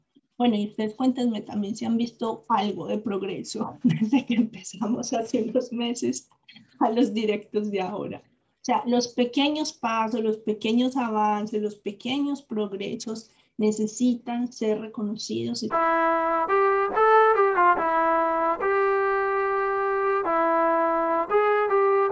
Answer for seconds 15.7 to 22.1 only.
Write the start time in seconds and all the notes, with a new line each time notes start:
15.71 E4
16.48 G4
16.95 A4
17.35 G4
17.56 F4
17.77 E4
18.61 G4
20.24 E4
21.30 G#4
21.69 G4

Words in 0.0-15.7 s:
Bueno, y ustedes cuéntenme también si han visto algo de progreso desde que empezamos hace unos meses a los directos de ahora. O sea, los pequeños pasos, los pequeños avances, los pequeños progresos necesitan ser reconocidos y